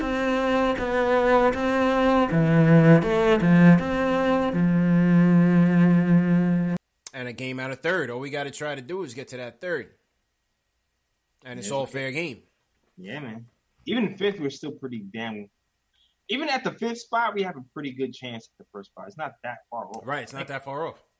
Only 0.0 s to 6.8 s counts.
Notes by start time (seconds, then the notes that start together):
0.00 C4
0.78 B3
1.53 C4
2.31 E3
3.02 A3
3.41 F3
3.79 C4
4.53 F3